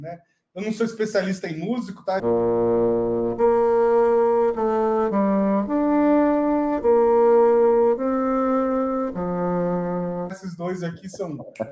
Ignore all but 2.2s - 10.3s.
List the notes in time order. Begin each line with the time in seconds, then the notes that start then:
2.20 A#2
3.37 A#3
4.55 A3
5.10 G3
5.67 D4
6.82 A#3
7.96 C4
9.14 F3